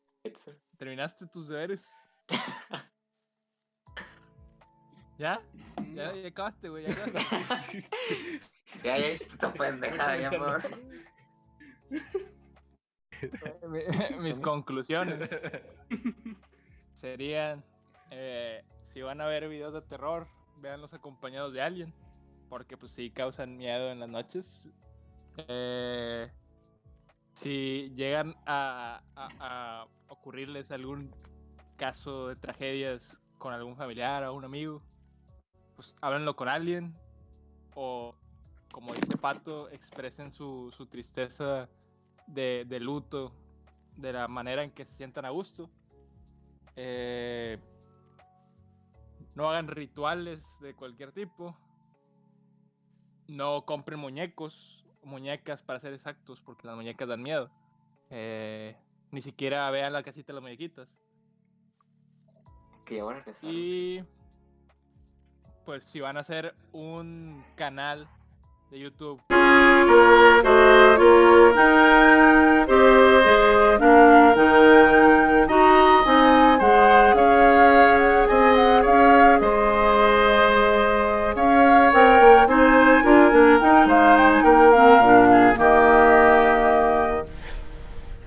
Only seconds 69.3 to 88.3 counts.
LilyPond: <<
  \new Staff \with { instrumentName = "flute" } { \time 4/4 \tempo 4 = 107 cis''2 dis''4 cis''4 | g''2 dis''2 | f''4 g''2 ais''4 | gis''4 fis''4 f''4. fis''8 |
gis''8 fis''8 f''4 dis''2~ | dis''4. f''4 g''4 gis''8~ | gis''4. g''8 f''8 g''16 gis''16 g''8 f''8~ | f''4 dis''2. | }
  \new Staff \with { instrumentName = "oboe" } { \time 4/4 gis'4 ais'4 c''4 ais'4~ | ais'2 c''2 | ais'2. dis''4~ | dis''4 c''4 cis''2 |
dis''4 cis''4 c''2~ | c''4. cis''2 c''8~ | c''8 ais'4. c''4 ais'4~ | ais'8 gis'8 g'2. | }
  \new Staff \with { instrumentName = "clarinet" } { \time 4/4 f'2 fis'4 f'4 | dis'2 g'4 gis'4 | d'4 dis'2 fis'4 | dis'4 gis'2.~ |
gis'1~ | gis'2~ gis'8 ais'4 dis'8~ | dis'8 f'8 d'8 dis'2 c'8 | d'4 ais2. | }
  \new Staff \with { instrumentName = "bassoon" } { \time 4/4 cis'4 ais4 a4 ais4 | dis'2 c'4 gis4 | ais4 dis2 dis'4 | c'4 gis4 cis'2 |
c'4 cis'4 gis2~ | gis4. cis'4 c'8 ais8 c'8~ | c'8 d'8 ais8 dis'8 gis4 ais4 | ais,4 dis2. | }
>>